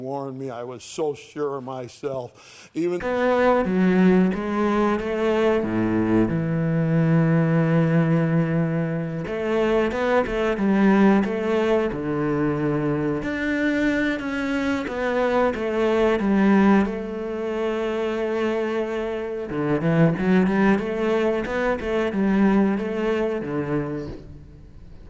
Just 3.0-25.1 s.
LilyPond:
\new Staff \with { instrumentName = "cello" } { \time 4/4 \tempo 4 = 91 b4 fis4 gis4 a4 | a,4 e2.~ | e4. a4 b8 a8 g8~ | g8 a4 d2 d'8~ |
d'4 cis'4 b4 a4 | g4 a2.~ | a4 d8 e8 fis8 g8 a4 | b8 a8 g4 a4 d4 | }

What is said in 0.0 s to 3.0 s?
warned me. I was so sure of myself, even